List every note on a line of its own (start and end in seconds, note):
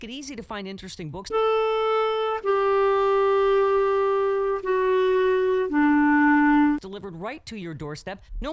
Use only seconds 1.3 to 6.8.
1.30 2.39 A4
2.43 4.61 G4
4.63 5.69 F#4
5.69 6.78 D4